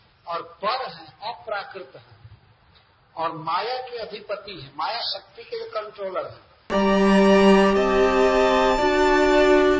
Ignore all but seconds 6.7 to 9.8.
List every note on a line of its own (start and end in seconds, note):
6.70 7.76 G3
6.70 8.77 G4
6.70 7.74 D5
6.70 7.75 A#5
7.74 8.79 C4
7.74 8.76 D#5
7.74 9.80 A5
8.76 9.80 D4
8.76 9.80 F#4
8.76 9.80 D5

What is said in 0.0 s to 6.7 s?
और पर हैं, अप्राकृत हैं। और माया के अधिपति हैं, माया शक्ति के कंट्रोलर हैं।